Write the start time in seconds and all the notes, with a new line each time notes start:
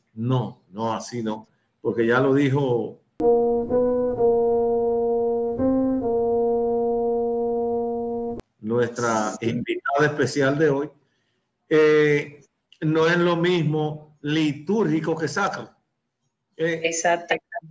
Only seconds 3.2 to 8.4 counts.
3.20 A#3
3.69 B3
4.17 A#3
5.58 C4
6.01 A#3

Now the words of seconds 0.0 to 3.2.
No, no, así no, porque ya lo dijo